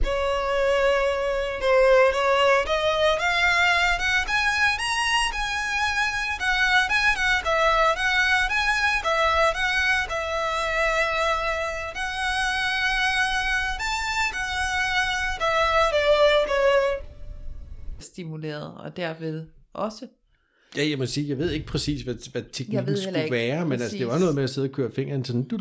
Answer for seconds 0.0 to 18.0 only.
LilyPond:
\new Staff \with { instrumentName = "violin" } { \time 4/4 \tempo 4 = 113 cis''2. c''4 | cis''4 dis''4 f''4. fis''8 | gis''4 ais''4 gis''2 | fis''4 gis''8 fis''8 e''4 fis''4 |
gis''4 e''4 fis''4 e''4~ | e''2~ e''8 fis''4.~ | fis''2 a''4 fis''4~ | fis''4 e''4 d''4 cis''4 | }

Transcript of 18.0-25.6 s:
stimuleret, og derved også. Ja, jeg må sige, jeg ved ikke præcis, hvad, hvad teknikken skulle ikke være, men altså, det var noget med at sidde og køre fingeren sådan lut,